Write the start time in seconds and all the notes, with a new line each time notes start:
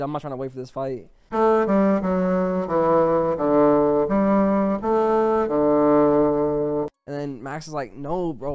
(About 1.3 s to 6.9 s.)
1.32 A3
1.66 G3
2.01 F#3
2.67 E3
3.37 D3
4.08 G3
4.82 A3
5.47 D3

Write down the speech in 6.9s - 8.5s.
And then Max is like, no, bro.